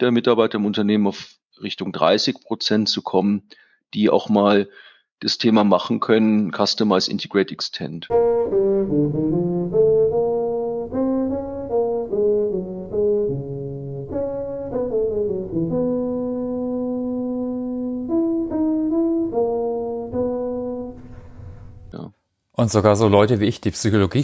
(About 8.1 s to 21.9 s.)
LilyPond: \new Staff \with { instrumentName = "tuba" } { \time 4/4 \tempo 4 = 150 ais4 g4 d8 dis8 f4 | a4 ais2 c'4 | cis'4 ais4 gis4 fis4 | gis4 cis2 cis'4~ |
cis'8 b8 a8 gis8 fis8 e8 b4~ | b1~ | b4 e'4 dis'4 e'4 | ais2 b2 | }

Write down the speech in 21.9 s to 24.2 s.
Ja. Und sogar so Leute wie ich, die Psychologie